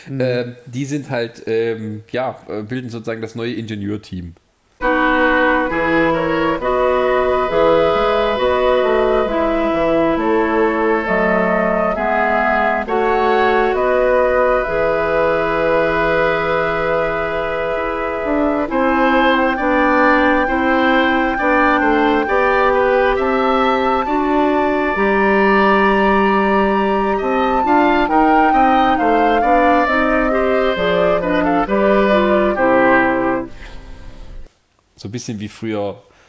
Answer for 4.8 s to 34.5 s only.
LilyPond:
<<
  \new Staff \with { instrumentName = "flute" } { \time 4/4 \tempo 4 = 67 b'4. cis''8 dis''4 e''4 | dis''4 e''4 cis''4 dis''4 | e''4 fis''4 dis''4 e''4~ | e''2.~ e''8 gis''8~ |
gis''16 g''2.~ g''8.~ | g''8 a''2 ais''4.~ | ais''4 a''4 g''4 f''4 | dis''4 d''8 dis''16 f''16 d''4 c''4 | }
  \new Staff \with { instrumentName = "oboe" } { \time 4/4 fis'4 gis'8 ais'8 b'2~ | b'2 a'2 | gis'4 cis''4 b'2~ | b'2.~ b'8 c''8~ |
c''8 d''4 c''4 d''8 c''8 d''8 | b'8 e''4 d''2~ d''8~ | d''4 dis''8 f''8 ais'8 dis''8 c''8 d''8~ | d''8 c''4 b'16 a'16 b'4 g'4 | }
  \new Staff \with { instrumentName = "clarinet" } { \time 4/4 dis'4 e'4 fis'4 gis'4 | fis'4 e'2 a4 | b4 fis'2 gis'4~ | gis'2.~ gis'8 e'8~ |
e'8 d'4 e'4 d'4 g'8~ | g'4. fis'4 g'4.~ | g'4. f'8 dis'4. d'8 | dis'8 g'8 gis'8 d'8 g'8 f'8 e'4 | }
  \new Staff \with { instrumentName = "bassoon" } { \time 4/4 b4 e4 b4 e8 gis8 | b8 a8 gis8 e8 a4 fis4 | gis4 a4 b4 e4~ | e2~ e8 e'8 d'8 c'8~ |
c'8 b4 c'4 b8 a8 b8~ | b8 c'4 d'4 g4.~ | g4 c'8 d'8 dis'8 c'8 a8 b8 | c'4 f4 g4 c4 | }
>>